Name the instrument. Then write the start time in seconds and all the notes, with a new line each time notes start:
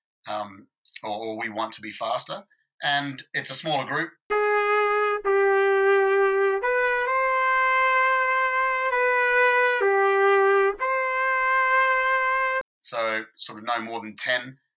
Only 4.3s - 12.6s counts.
trumpet
4.30 G#4
5.24 G4
6.62 B4
7.07 C5
8.91 B4
9.81 G4
10.80 C5